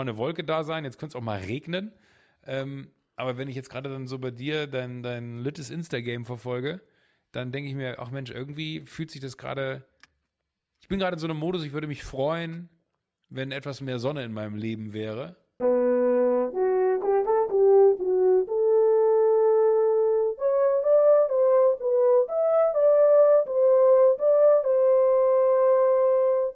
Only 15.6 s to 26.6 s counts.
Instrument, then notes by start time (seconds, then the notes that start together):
horn
15.60 B3
16.53 F#4
17.02 G4
17.25 A4
17.49 G4
17.99 F#4
18.47 A4
20.38 C#5
20.83 D5
21.29 C5
21.80 B4
22.28 E5
22.74 D5
23.46 C5
24.18 D5
24.64 C5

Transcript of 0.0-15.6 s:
mal eine Wolke da sein, jetzt könnte es auch mal regnen. Ähm, aber wenn ich jetzt gerade dann so bei dir dein, dein littes Instagame verfolge, dann denke ich mir, ach Mensch, irgendwie fühlt sich das gerade. Ich bin gerade in so einem Modus, ich würde mich freuen, wenn etwas mehr Sonne in meinem Leben wäre,